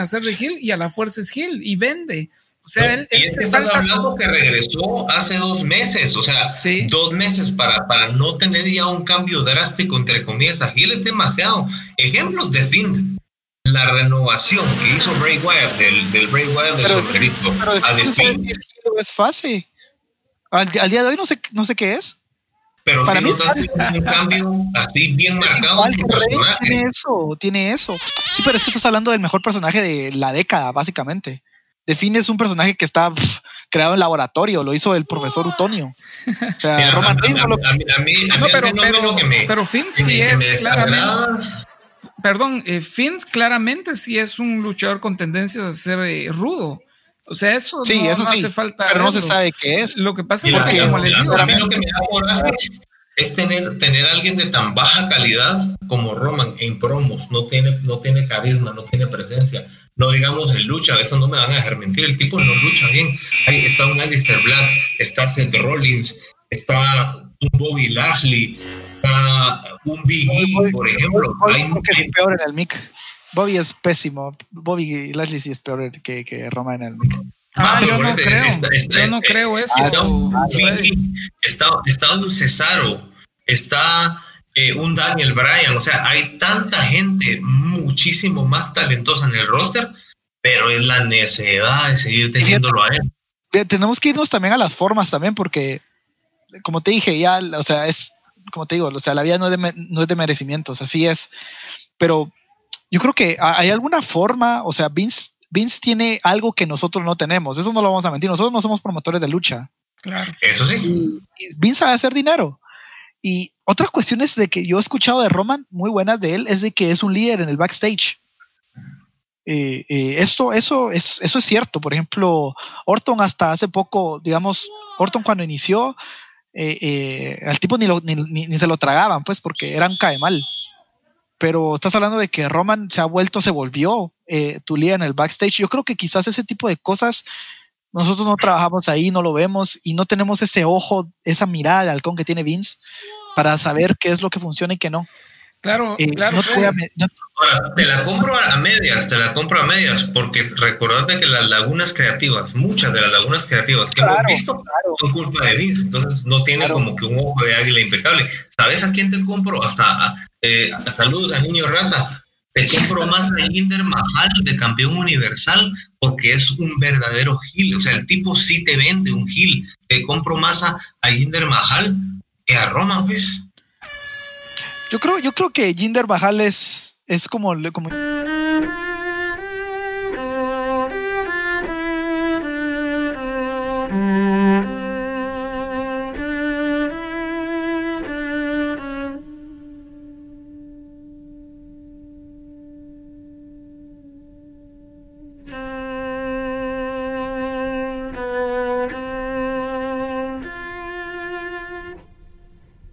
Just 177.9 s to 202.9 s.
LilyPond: \new Staff \with { instrumentName = "cello" } { \time 4/4 \tempo 4 = 80 d'8 dis'8 f'4 g'4 c'4 | g'8 f'8 e'4 d'4 c'4 | g4 c'2 d'4 | e'4. d'4 cis'8 d'4~ |
d'1~ | d'2.~ d'8 c'8~ | c'2. b4 | c'2 f'2 | }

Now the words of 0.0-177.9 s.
hacer de heel y a la fuerza es heel y vende. O sea, él, y él es que estás salta hablando que regresó hace dos meses, o sea, Sí. dos meses para, para no tener ya un cambio drástico, entre comillas, aquí es demasiado. Ejemplos de Finn, la renovación que hizo Bray Wyatt, del, del Bray Wyatt sombrerito, Pero a The Fiend. es, fácil. Al, al día de hoy no sé, no sé qué es. pero para si mí- notaste un cambio así bien Es marcado en que tu personaje. tiene eso, tiene eso. Sí, pero es que estás hablando del mejor personaje de la década, básicamente. The Fiend es un personaje que está creado en laboratorio, lo hizo el profesor Utonio. O sea, Mira, Roman Reigns no lo- a- a mí, a mí, a No, mí pero, fenómeno pero, que me, pero Finn que me- sí me es claramente. Perdón, eh, Finn claramente sí es un luchador con tendencias a ser eh, rudo. O sea, eso Sí, no, eso no sí, hace falta. pero no se sabe qué es. Lo que pasa es que, como les digo, a o mí sea, lo que me da coraje es tener, tener alguien de tan baja calidad como Roman en promos. No tiene, no tiene carisma, no tiene presencia. No digamos en lucha, eso no me van a dejar mentir. El tipo no lucha bien. Ahí está un Alistair Black, está Seth Rollins, está un Bobby Lashley, está un Big E, Bobby- por ejemplo. Bobby que hay- es peor en el mic. Bobby es pésimo. Bobby Lashley sí es peor que, que Roman en el mic. Ah, Ah, pero yo no ponete, creo. está- está- yo no creo eso. Está un. Vicky, está, está un Cesaro, está eh, un Daniel Bryan, o sea, hay tanta gente muchísimo más talentosa en el roster, pero es la necesidad de seguir teniéndolo a él. Tenemos que irnos también a las formas también, porque, como te dije, ya, o sea, es, como te digo, o sea, la vida no es de, no es de merecimientos, así es. Pero yo creo que ha- hay alguna forma, o sea, Vince, Vince tiene algo que nosotros no tenemos, eso no lo vamos a mentir, nosotros no somos promotores de lucha. Claro. Eso sí. y Vince sabe hacer dinero. Y otra cuestión es de que yo he escuchado de Roman, muy buenas de él, es de que es un líder en el backstage. Eh, eh, esto, eso, es, eso es cierto. Por ejemplo, Orton hasta hace poco, digamos, Orton cuando inició, eh, eh, al tipo ni, lo- ni, ni- ni se lo tragaban, pues, porque era un cae mal. Pero estás hablando de que Roman se ha vuelto, se volvió eh, tu líder en el backstage. Yo creo que quizás ese tipo de cosas nosotros no trabajamos ahí, no lo vemos y no tenemos ese ojo, esa mirada de halcón que tiene Vince para saber qué es lo que funciona y qué no. Claro, Eh, claro. no te me- no- Ahora, te la compro a medias, te la compro a medias, porque recordate que las lagunas creativas, muchas de las lagunas creativas que Claro, hemos visto, claro. son culpa de Vince, entonces no tiene Claro. como que un ojo de águila impecable. ¿Sabes a quién te compro? Hasta eh, a- saludos a Niño Rata. Te compro más a Jinder Mahal de campeón universal porque es un verdadero heel. O sea, el tipo sí te vende un heel. Te compro más a, a Jinder Mahal que a Roman, pues. Yo creo, yo creo que Jinder Mahal es, es como, como